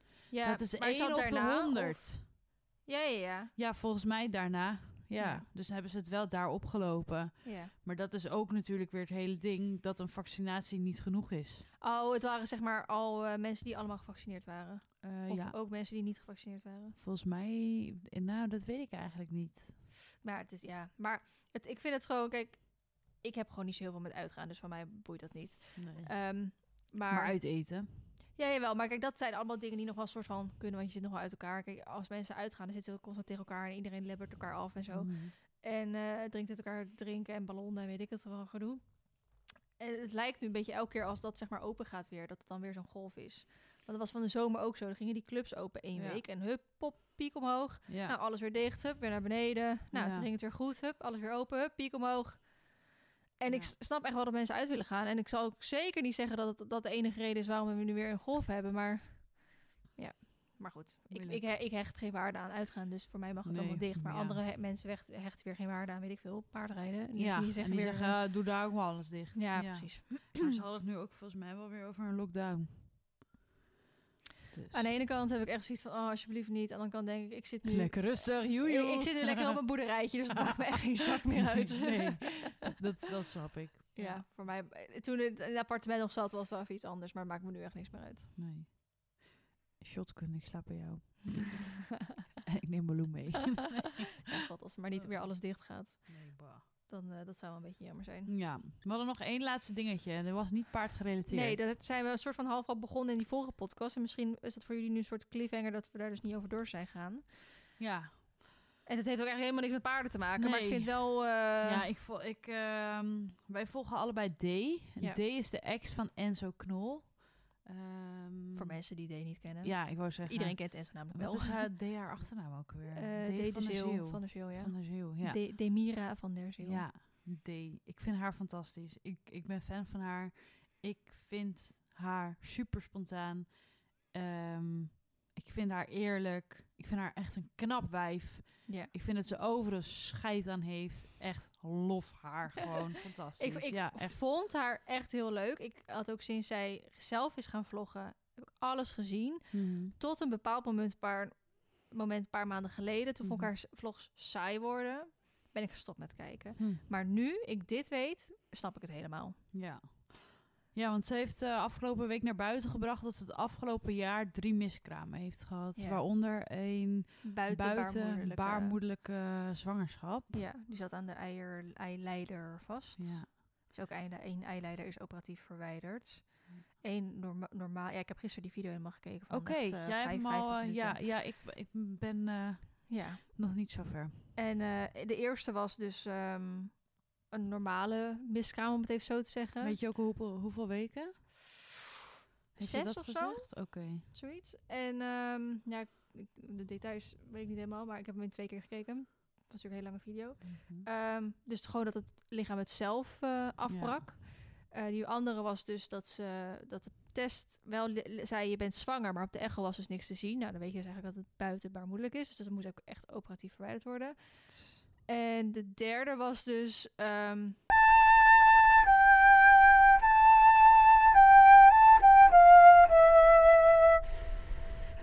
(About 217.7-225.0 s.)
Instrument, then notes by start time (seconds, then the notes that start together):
flute
217.70 A5
218.85 G5
220.01 A5
221.14 G5
221.70 A5
222.01 G5
222.31 F5
222.88 E5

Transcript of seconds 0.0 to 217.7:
ja, dat is maar 1 zat op de daarna, of- 100. Ja, ja, ja. Ja, volgens mij daarna. Ja, dus hebben ze het wel daar opgelopen. ja. Maar dat is ook natuurlijk weer het hele ding dat een vaccinatie niet genoeg is. Oh, het waren zeg maar al eh, mensen die allemaal gevaccineerd waren. Eh, Of ja, ook mensen die niet gevaccineerd waren. volgens mij, nou dat weet ik eigenlijk niet. Maar het is ja. Maar het, ik vind het gewoon, kijk, ik heb gewoon niet zo heel veel met uitgaan, dus van mij boeit dat niet. Nee. Ehm, maar, maar uit eten. Ja, jawel. Maar kijk, dat zijn allemaal dingen die nog wel een soort van kunnen, want je zit nog wel uit elkaar. Kijk, als mensen uitgaan, dan zitten ze constant tegen elkaar en iedereen lebbert elkaar af en zo. Mhm. En eh drinkt uit elkaar drinken en ballonnen en weet ik het wel gedoe. En het lijkt nu een beetje elke keer als dat zeg maar open gaat weer, dat het dan weer zo'n golf is. Want dat was van de zomer ook zo. Dan gingen die clubs open één Ja. week en hup, pop, piek omhoog. Ja. Nou, alles weer dicht, hup, weer naar beneden. Nou, Ja. toen ging het weer goed, hup, alles weer open, hup, piek omhoog. En ik Ja. snap echt wel dat mensen uit willen gaan. En ik zal ook zeker niet zeggen dat het, dat de enige reden is waarom we nu weer een golf hebben. Maar ja, maar goed. Ik, ik, hecht geen waarde aan uitgaan, dus voor mij mag het Nee, allemaal dicht. Maar ja. andere he- mensen hecht- hechten weer geen waarde aan, weet ik veel, paardrijden. En die, ja, die en zeggen die weer, zeggen, eh, doe daar ook maar alles dicht. ja, precies. Maar ze hadden het nu ook volgens mij wel weer over een lockdown. Dus. Aan de ene kant heb ik echt zoiets van, oh, alsjeblieft niet. Aan de andere kant denk ik, ik zit nu... Lekker rustig, joe, Ik, joe. ik zit nu lekker op een boerderijtje, dus het maakt me echt geen zak meer uit. Nee, dat, dat snap ik. Ja, voor mij, toen het in het appartement nog zat, was het wel even iets anders, maar het maakt me nu echt niks meer uit. Nee. Shotgun, ik slaap bij jou. en ik neem Balloon mee. Ja, god, als maar niet weer alles dicht gaat, nee, bah. Dan uh, dat zou wel een beetje jammer zijn. Ja, we hadden nog één laatste dingetje. En dat was niet paardgerelateerd. Nee, dat zijn we een soort van half al begonnen in die vorige podcast. En misschien is dat voor jullie nu een soort cliffhanger dat we daar dus niet over door zijn gaan. Ja, En het heeft ook echt helemaal niks met paarden te maken. Maar ik vind wel... uh, ja ik ik, ehm, wij volgen allebei D. En Ja. D is de ex van Enzo Knol. Ehm, Voor mensen die D niet kennen. Ja, ik wou zeggen. Iedereen kent Enzo namelijk wel. Wat is haar D haar achternaam ook weer? Eh, D D. van de Zeeuw. Van Zeeuw, ja. Van Zeeuw, ja. De- Demira van der Zeeuw. Ja, D. Ik vind haar fantastisch. Ik, ik ben fan van haar. Ik vind haar super spontaan. Ehm, ik vind haar eerlijk. Ik vind haar echt een knap wijf. ja. Ik vind dat ze overal scheid aan heeft. Echt lof haar. Gewoon fantastisch. Ik, ik ja, echt. vond haar echt heel leuk. Ik had ook sinds zij zelf is gaan vloggen, heb ik alles gezien. Mhm. Tot een bepaald moment, een paar, moment, een paar maanden geleden. Toen vond ik Mhm. haar vlogs saai worden. Ben ik gestopt met kijken. Hm. Maar nu ik dit weet, snap ik het helemaal. Ja. Ja, want ze heeft uh, afgelopen week naar buiten gebracht dat ze het afgelopen jaar drie miskramen heeft gehad. Ja. Waaronder een Buiten, buiten baarmoederlijke zwangerschap. Ja, die zat aan de eier, eileider vast. Ja. Dus ook een, één eileider is operatief verwijderd. Eén norma normaal... Ja, ik heb gisteren die video helemaal gekeken. van Oké, echt, eh, jij hebt vijf- hem al... 50 eh, ja, ja ik, ik ben eh, ja. nog niet zo ver. En eh, de eerste was dus ehm, een normale miskraam, om het even zo te zeggen. Weet je ook hoeveel, hoeveel weken? Heeft Zes dat of zo? gezegd? Oké. Zoiets. En ehm, ja, de details weet ik niet helemaal, maar ik heb hem in twee keer gekeken. Het was natuurlijk een hele lange video. Mhm. Ehm, dus gewoon dat het lichaam het zelf eh, afbrak. Eh, die andere was dus dat, ze, dat de test wel zei je bent zwanger, maar op de echo was dus niks te zien. Nou, dan weet je dus eigenlijk dat het buiten baarmoederlijk is. Dus dat moest ook echt operatief verwijderd worden. En de derde was dus ehm,